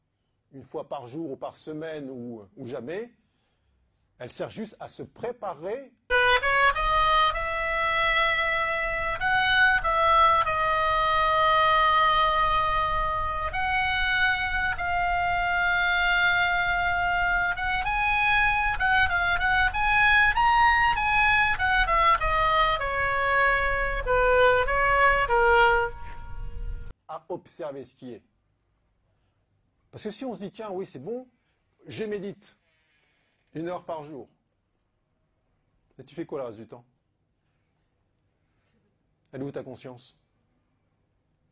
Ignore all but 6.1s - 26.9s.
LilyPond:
\new Staff \with { instrumentName = "oboe" } { \time 4/4 \tempo 4 = 97 b'8 cis''8 dis''4 e''2~ | e''4 fis''4 e''4 dis''4~ | dis''1 | fis''2 f''2~ |
f''2~ f''8 fis''8 gis''4~ | gis''8 fis''8 f''8 fis''8 gis''4 ais''4 | gis''4 fis''8 e''8 dis''4 cis''4~ | cis''4 b'4 cis''4 ais'4 | }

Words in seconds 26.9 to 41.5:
à observer ce qui est. Parce que si on se dit, tiens, oui, c'est bon, je médite une heure par jour, et tu fais quoi le reste du temps? Elle est où ta conscience?